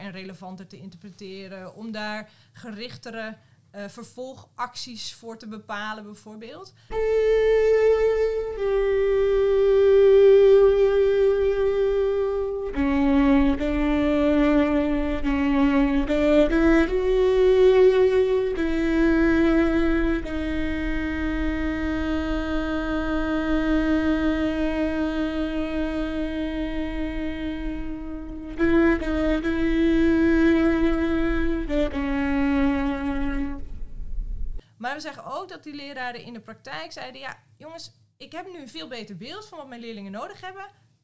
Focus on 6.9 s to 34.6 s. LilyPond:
\new Staff \with { instrumentName = "viola" } { \time 4/4 \tempo 4 = 72 a'2 g'2~ | g'2. cis'4 | d'2 cis'4 d'8 e'8 | fis'2 e'2 |
dis'1~ | dis'1~ | dis'2 e'8 dis'8 e'4~ | e'4.~ e'16 d'16 cis'2 | }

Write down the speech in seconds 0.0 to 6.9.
en relevanter te interpreteren. Om daar gerichtere uh, vervolgacties voor te bepalen, bijvoorbeeld.